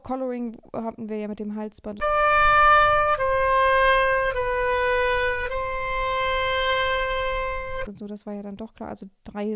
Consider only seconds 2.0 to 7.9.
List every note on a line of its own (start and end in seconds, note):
2.00 3.18 D5
3.18 4.34 C5
4.34 5.49 B4
5.49 7.84 C5